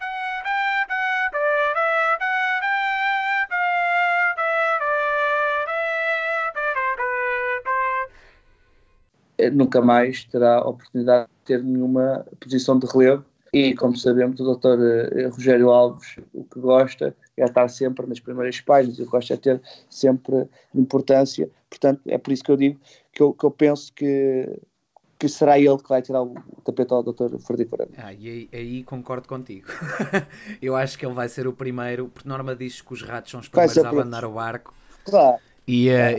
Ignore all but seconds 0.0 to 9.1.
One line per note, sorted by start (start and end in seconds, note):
0.00 0.43 F#5
0.44 0.87 G5
0.88 1.32 F#5
1.33 1.74 D5
1.74 2.18 E5
2.20 2.61 F#5
2.61 3.48 G5
3.50 4.36 F5
4.36 4.79 E5
4.79 5.66 D5
5.66 6.53 E5
6.55 6.75 D5
6.75 6.96 C5
6.98 7.63 B4
7.65 8.09 C5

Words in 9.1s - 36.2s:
nunca mais terá oportunidade de ter nenhuma posição de relevo e, como sabemos, o Dr. Rogério Alves o que gosta é estar sempre nas primeiras páginas, eu gosto de ter sempre importância, portanto, é por isso que eu digo que eu, que eu penso que, que será ele que vai tirar o tapete ao Dr. Frederico. Ah, e aí, aí, concordo contigo. eu acho que ele vai ser o primeiro, por norma diz que os ratos são os primeiros a abandonar o barco. Claro. E, uh,